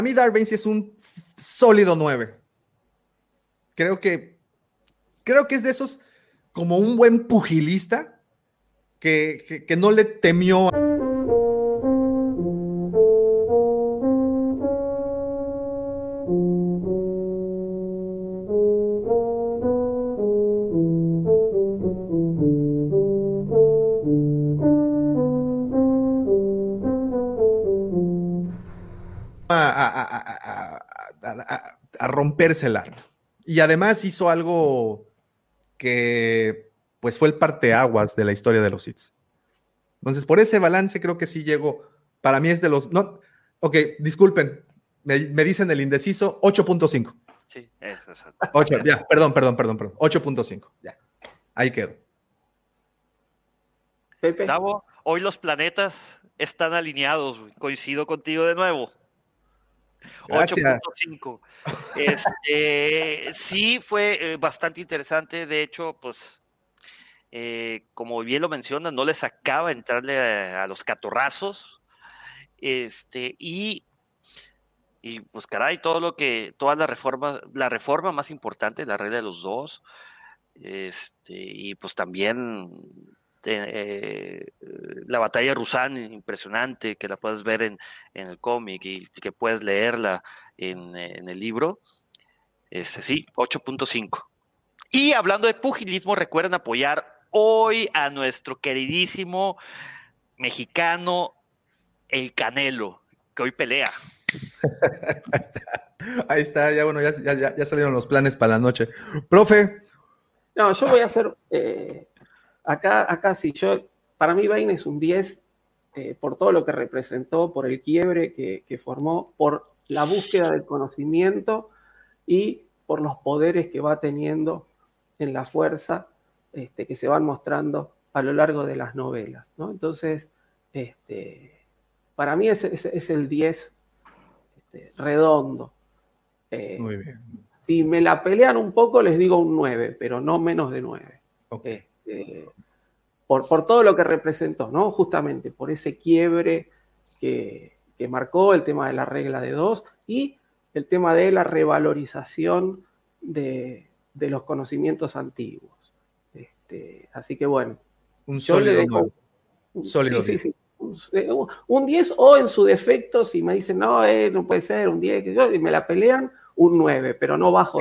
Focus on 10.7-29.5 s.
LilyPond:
\new Staff \with { instrumentName = "tuba" } { \time 4/4 \tempo 4 = 108 d'8 c'8 ais4 c'4 f4 | a4 ais4 c'4 cis'4~ | cis'2 f4 fis4~ | fis2 gis4 ais4 |
b4 gis4 e4 a8 g8 | fis8 e8 d4 g4 a4 | d4 d'4 b4 c'4 | g4 c'8 b8 a8 g8 f4 | }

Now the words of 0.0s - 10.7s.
mí, Bane sí es un sólido 9. Creo que. Creo que es de esos como un buen pugilista que, que- no le temió